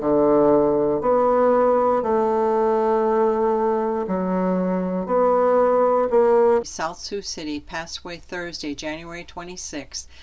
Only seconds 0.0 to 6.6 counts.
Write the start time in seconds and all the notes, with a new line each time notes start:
0.00 D3
1.01 B3
2.02 A3
4.07 F#3
5.06 B3
6.10 A#3